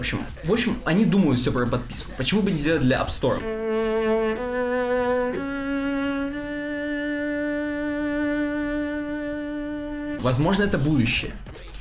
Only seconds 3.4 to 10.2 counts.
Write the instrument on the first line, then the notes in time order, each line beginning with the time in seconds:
cello
3.40 A3
4.36 B3
5.36 C#4
6.32 D4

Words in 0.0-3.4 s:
В общем, в общем, они думают все про подписку. Почему бы не сделать для App Store?